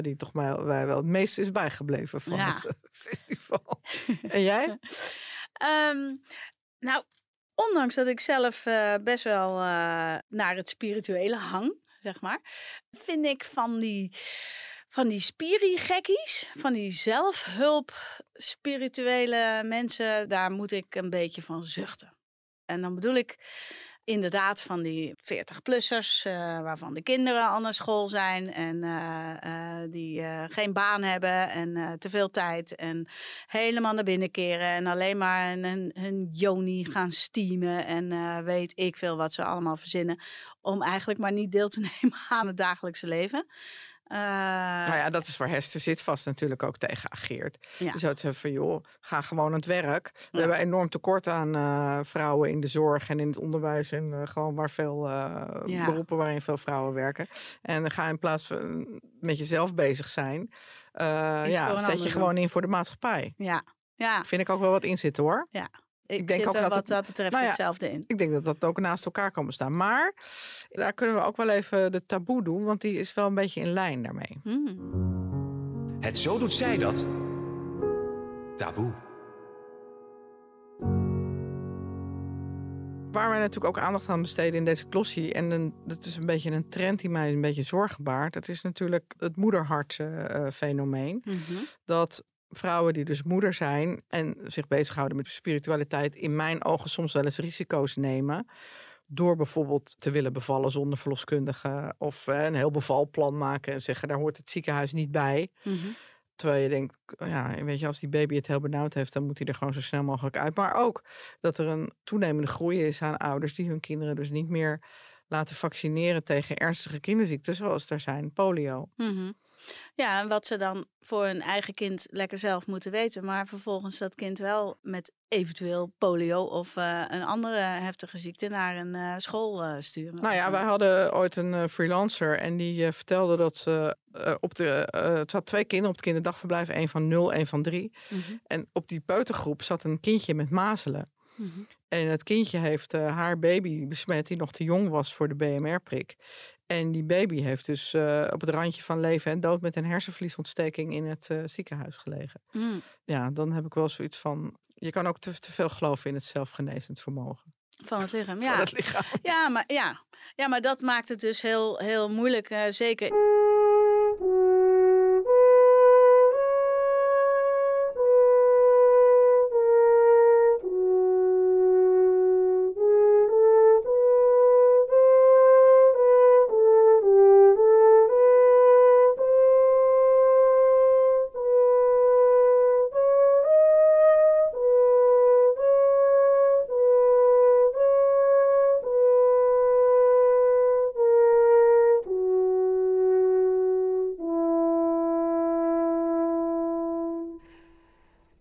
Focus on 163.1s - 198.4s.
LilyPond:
\new Staff \with { instrumentName = "horn" } { \time 4/4 \tempo 4 = 56 gis'4 fis'4 b'4 cis''4~ | cis''8 b'4. ais'4 fis'4~ | fis'4 gis'8 a'8 b'4 c''4 | b'8 a'8 g'8 a'8 b'4 c''4~ |
c''4 b'4. cis''8 dis''4 | b'4 cis''4 b'4 cis''4 | b'2 ais'4 fis'4~ | fis'4 e'2. | }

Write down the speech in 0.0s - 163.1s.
die toch mij wij wel het meest is bijgebleven van Ja. het festival. en jij? Ehm, nou, ondanks dat ik zelf best wel naar het spirituele hang, zeg maar, vind ik van die, van die spiri-gekkies, van die zelfhulp spirituele mensen, daar moet ik een beetje van zuchten. En dan bedoel ik inderdaad van die 40-plussers, eh, waarvan de kinderen al naar school zijn en eh, eh, die geen baan hebben en te veel tijd en helemaal naar binnen keren en alleen maar hun, hun, joni gaan steamen en weet ik veel wat ze allemaal verzinnen om eigenlijk maar niet deel te nemen aan het dagelijkse leven. Eh, nou ja, dat is waar Hester zit vast natuurlijk ook tegen ageert. Ja. Het zeggen van, joh, ga gewoon aan het werk. We Ja. hebben enorm tekort aan eh, vrouwen in de zorg en in het onderwijs. En eh, gewoon waar veel Ja. beroepen waarin veel vrouwen werken. En ga in plaats van met jezelf bezig zijn, ja, zet je gewoon in voor de maatschappij. ja, ja, Vind ik ook wel wat in zitten hoor. Ik, ik denk zit ook er dat wat het- dat betreft nou ja, hetzelfde in. Ik denk dat dat ook naast elkaar kan bestaan. Maar daar kunnen we ook wel even de taboe doen, want die is wel een beetje in lijn daarmee. Hmm. Het zo doet zij dat. Taboe. Waar wij natuurlijk ook aandacht aan besteden in deze klossie, en een, dat is een beetje een trend die mij een beetje zorgen baart, dat is natuurlijk het moederhart-fenomeen. Mhm. Dat vrouwen die dus moeder zijn en zich bezighouden met spiritualiteit, in mijn ogen soms wel eens risico's nemen. Door bijvoorbeeld te willen bevallen zonder verloskundige. Of eh, een heel bevalplan maken en zeggen daar hoort het ziekenhuis niet bij. Mhm. Terwijl je denkt, ja, weet je, als die baby het heel benauwd heeft, dan moet hij er gewoon zo snel mogelijk uit. Maar ook dat er een toenemende groei is aan ouders die hun kinderen dus niet meer laten vaccineren tegen ernstige kinderziekten, zoals er zijn polio. Mhm. Ja, en wat ze dan voor hun eigen kind lekker zelf moeten weten. Maar vervolgens dat kind wel met eventueel polio of eh, een andere heftige ziekte naar een eh, school eh, sturen. Nou ja, wij hadden ooit een freelancer en die vertelde dat ze op de. het zat twee kinderen op het kinderdagverblijf, één van nul, één van drie. Mhm, En op die peutergroep zat een kindje met mazelen. mhm. En het kindje heeft haar baby besmet die nog te jong was voor de BMR-prik. En die baby heeft dus eh, op het randje van leven en dood met een hersenvliesontsteking in het eh, ziekenhuis gelegen. Mm. Ja, dan heb ik wel zoiets van. Je kan ook te, te veel geloven in het zelfgenezend vermogen Van het lichaam, van ja. het lichaam. Ja, maar, ja. ja, maar dat maakt het dus heel, heel moeilijk, eh, zeker